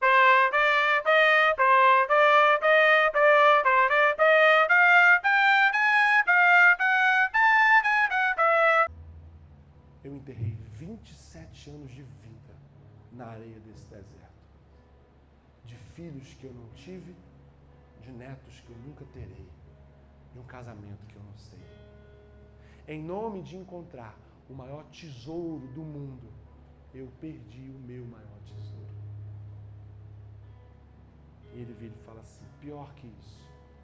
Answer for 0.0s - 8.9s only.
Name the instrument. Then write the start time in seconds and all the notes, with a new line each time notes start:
trumpet
0.01 C5
0.52 D5
1.05 D#5
1.57 C5
2.09 D5
2.61 D#5
3.14 D5
3.64 C5
3.89 D5
4.18 D#5
4.69 F5
5.23 G5
5.72 G#5
6.26 F5
6.78 F#5
7.33 A5
7.83 G#5
8.10 F#5
8.37 E5